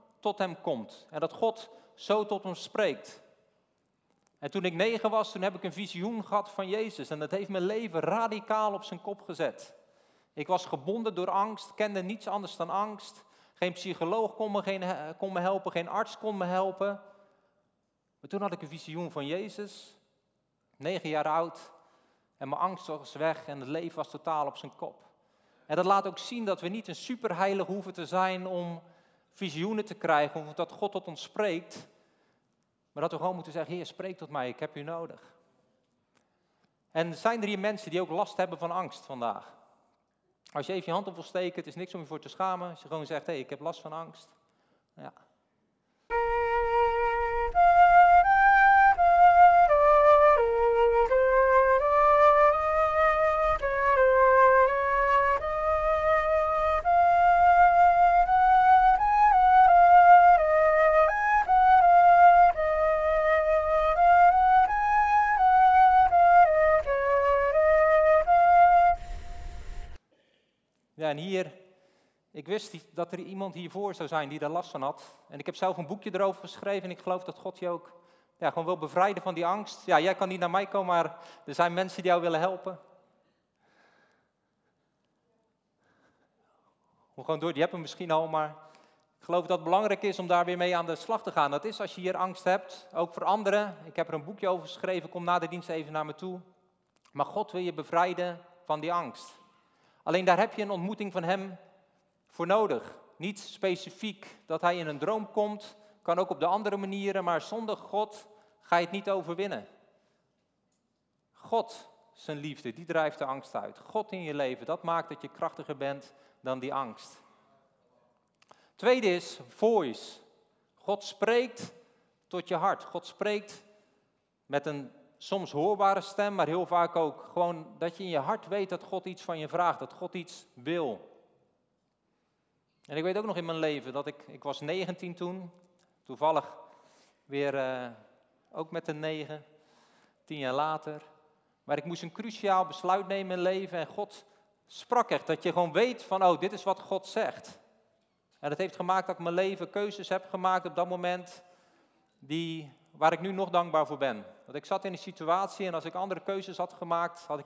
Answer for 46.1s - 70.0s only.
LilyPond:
\new Staff \with { instrumentName = "flute" } { \time 4/4 \tempo 4 = 84 ais'2 f''4 g''4 | f''4 d''4 ais'4 c''4 | d''4 dis''4. cis''8 c''4 | cis''4 dis''2 f''4~ |
f''4 fis''4 gis''8 fis''8 f''4 | dis''4 gis''8 fis''8 f''4 dis''4~ | dis''4 f''8 fis''8 gis''4 fis''4 | f''8 dis''8 cis''4 dis''4 f''4 | }